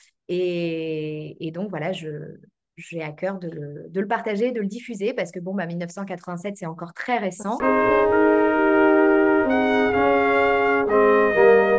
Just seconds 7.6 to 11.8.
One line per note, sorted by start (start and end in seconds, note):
7.60 7.84 C4
7.60 9.93 D#4
7.60 8.54 G#4
7.60 8.08 C5
7.86 8.08 C#4
8.08 9.44 D#4
8.08 9.48 A#4
8.54 9.47 G4
9.44 9.90 C4
9.44 9.92 F#5
9.50 11.34 G#4
9.92 10.86 C#4
9.92 10.87 C#4
9.92 10.85 F5
10.87 11.33 G#3
10.87 11.34 C4
10.87 11.79 D#5
11.34 11.79 G3
11.34 11.79 A#3
11.34 11.79 A#4